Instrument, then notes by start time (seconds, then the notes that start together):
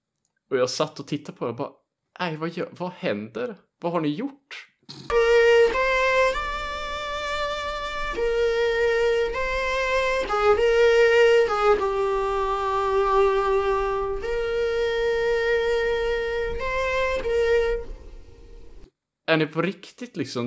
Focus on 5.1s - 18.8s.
viola
5.10 A#4
5.73 C5
6.33 D5
8.16 A#4
9.33 C5
10.28 G#4
10.57 A#4
11.47 G#4
11.79 G4
14.22 A#4
16.59 C5
17.23 A#4